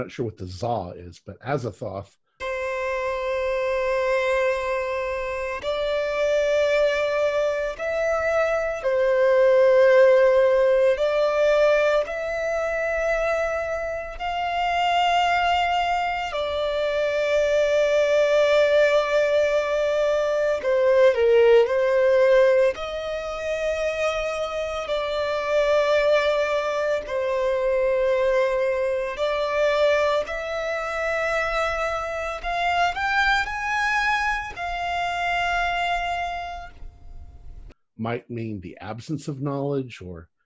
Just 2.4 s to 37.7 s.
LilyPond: \new Staff \with { instrumentName = "violin" } { \time 4/4 \tempo 4 = 56 c''2. d''4~ | d''4 e''4 c''2 | d''4 e''2 f''4~ | f''4 d''2.~ |
d''4 c''8 ais'8 c''4 dis''4~ | dis''4 d''2 c''4~ | c''4 d''4 e''2 | f''8 g''8 gis''4 f''2 | }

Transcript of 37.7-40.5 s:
might mean the absence of knowledge or